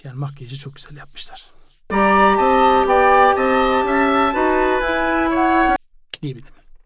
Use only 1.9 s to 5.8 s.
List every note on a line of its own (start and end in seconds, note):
1.90 2.38 G3
1.90 4.32 G4
1.90 2.37 D5
1.90 2.36 A#5
2.36 2.85 C4
2.36 2.85 D#5
2.36 2.85 A5
2.85 3.33 B3
2.85 3.35 D5
2.85 3.35 G5
3.35 3.83 C4
3.35 3.84 D#5
3.35 4.80 A5
3.83 4.32 C#4
3.83 4.34 E5
4.32 4.80 D#4
4.32 4.81 F#4
4.32 5.30 B4
4.80 5.66 E4
4.80 5.76 E4
4.80 5.28 G#5
5.30 5.76 C#5
5.30 5.76 F#5
5.67 5.76 C#4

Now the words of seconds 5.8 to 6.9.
Diyebilirim.